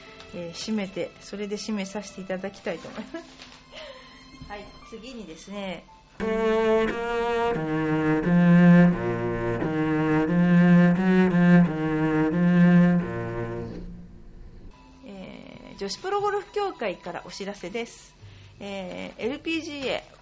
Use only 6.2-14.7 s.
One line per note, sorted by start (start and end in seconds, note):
6.20 6.88 A3
6.90 7.55 A#3
7.55 8.23 D#3
8.25 8.91 F3
8.91 9.60 A#2
9.63 10.28 D#3
10.28 10.96 F3
10.97 11.31 F#3
11.31 11.65 F3
11.66 12.32 D#3
12.32 13.00 F3
13.02 13.70 A#2